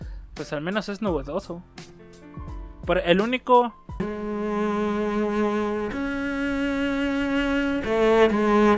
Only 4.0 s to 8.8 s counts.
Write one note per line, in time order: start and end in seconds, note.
4.00 5.90 G#3
5.92 7.82 C#4
7.84 8.30 A3
8.30 8.77 G#3